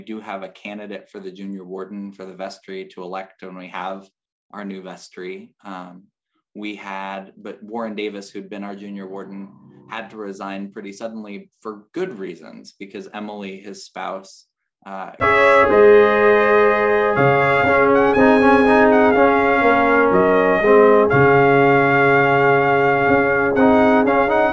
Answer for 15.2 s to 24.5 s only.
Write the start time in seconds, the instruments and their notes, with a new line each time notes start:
15.20 tuba C#4, trombone G#4, horn C#5, trumpet E5
15.69 tuba G#3, horn C5, trumpet D#5
17.15 tuba C#3, horn C#5, trumpet F5
17.63 tuba C#4, trombone C#4, horn G#4
17.93 trumpet F#5
18.13 tuba C4, trombone D#4, trumpet G#5
18.40 trombone C#4
18.65 trombone D#4
18.91 trumpet F#5
19.11 tuba C#4, trombone C#4, trumpet F5
19.61 tuba A#3, horn A#4
20.11 tuba F#3, trumpet D#5
20.60 tuba G#3, trombone C4, horn G#4
21.09 tuba C#3, trombone C#4, trumpet F5
23.07 tuba C#4
23.55 tuba C4, trombone D#4, trumpet F#5
24.04 tuba C#4, trombone C#4, trumpet F5
24.28 trombone D#4, trumpet F#5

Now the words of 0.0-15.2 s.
do have a candidate for the junior warden for the vestry to elect when we have our new vestry. Um, we had but warren davis who'd been our junior warden had to resign pretty suddenly for good reasons because emily his spouse uh,